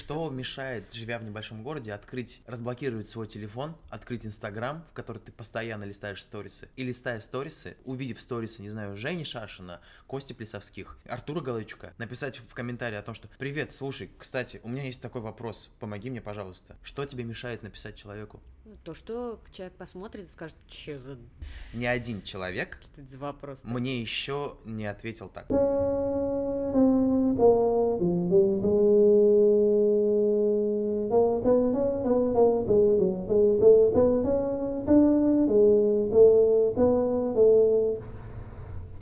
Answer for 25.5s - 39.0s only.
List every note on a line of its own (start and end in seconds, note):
25.50 26.73 C#4
26.73 27.35 C4
27.38 27.99 A#3
27.99 28.30 F3
28.30 28.61 G3
28.62 31.10 G#3
31.10 31.41 A#3
31.44 31.73 B3
31.73 32.04 C#4
32.04 32.34 B3
32.34 32.66 A#3
32.67 32.98 G#3
32.98 33.28 F#3
33.28 33.59 G#3
33.60 33.91 A3
33.94 34.23 B3
34.23 34.86 C#4
34.87 35.47 D4
35.47 36.10 G#3
36.11 36.74 A3
36.76 37.35 B3
37.35 37.97 A3